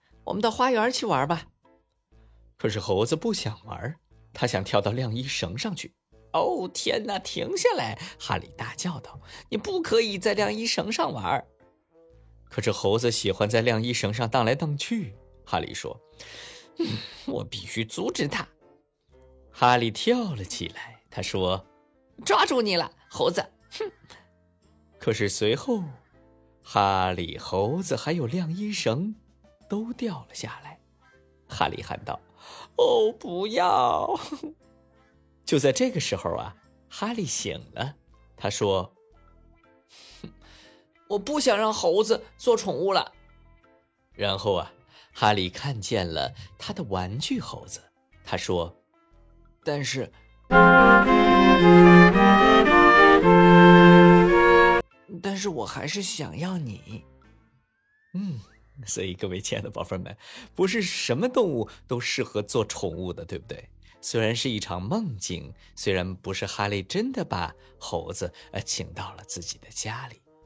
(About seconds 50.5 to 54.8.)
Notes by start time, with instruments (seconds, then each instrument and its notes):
50.50 cello F3, viola G#3, saxophone C4, oboe F4
50.77 cello G3, viola A#3
51.03 cello G#3, viola C4, saxophone F4, oboe C5
51.33 cello G3
51.56 cello F3, viola F4, saxophone G#4
51.84 oboe D5
52.11 cello G3, viola A#3, saxophone G4, oboe D#5
52.39 cello A3, viola C4
52.64 cello A#3, viola D4, saxophone F4, oboe D5
52.94 viola D#4, saxophone G4
53.21 cello F3, viola F4, saxophone A4, oboe C5
54.26 cello A#3, saxophone A#4, oboe C#5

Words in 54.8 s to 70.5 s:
但是我还是想要你。嗯，所以各位亲爱的宝贝们，不是什么动物都适合做宠物的，对不对？虽然是一场梦境，虽然不是哈利真的把猴子呃请到了自己的家里，